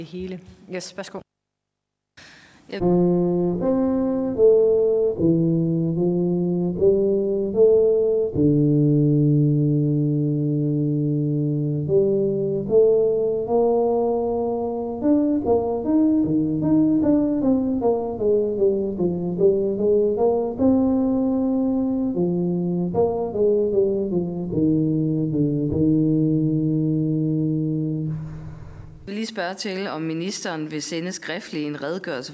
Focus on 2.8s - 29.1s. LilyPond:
\new Staff \with { instrumentName = "tuba" } { \time 4/4 \tempo 4 = 76 f4 c'4 a4 e4 | f4 g4 a4 d4~ | d2.~ d8 g8~ | g8 a4 ais2 d'8 |
ais8 dis'8 dis8 dis'8 d'8 c'8 ais8 gis8 | g8 f8 g8 gis8 ais8 c'4.~ | c'8 f4 ais8 gis8 g8 f8 dis8~ | dis8 d8 dis2. | }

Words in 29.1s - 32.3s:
vil lige spørge til, om ministeren vil sende skriftlig en redegørelse